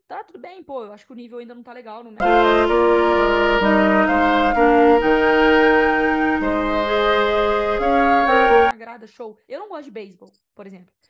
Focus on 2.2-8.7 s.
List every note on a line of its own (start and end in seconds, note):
2.20 2.69 A3
2.20 3.60 F4
2.20 2.67 C5
2.20 2.43 F5
2.43 2.66 D#5
2.68 3.16 A#3
2.68 4.07 A#4
2.68 3.61 D5
3.16 3.59 G#3
3.59 4.06 G3
3.59 4.53 D#4
3.59 4.06 D#5
4.06 4.54 G#3
4.06 4.54 C5
4.06 4.99 F5
4.54 5.01 A#3
4.54 4.98 D4
4.54 6.41 A#4
4.98 6.40 D#3
4.98 6.84 D#4
4.98 6.40 G5
6.40 7.78 G#3
6.40 7.81 C5
6.40 7.79 D#5
6.85 8.24 G#4
7.78 8.25 C#4
7.78 8.71 C#5
7.78 8.26 F5
8.26 8.48 C4
8.26 8.71 A#4
8.26 8.71 G5
8.48 8.71 A#3